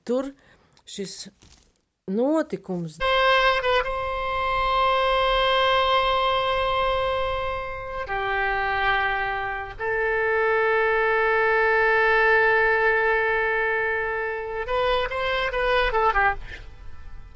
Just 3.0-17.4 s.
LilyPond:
\new Staff \with { instrumentName = "oboe" } { \time 4/4 \tempo 4 = 144 c''4. b'8 c''2~ | c''1~ | c''1~ | c''16 g'2.~ g'8.~ |
g'16 a'2.~ a'8.~ | a'1~ | a'1 | b'4 c''4 b'4 a'8 g'8 | }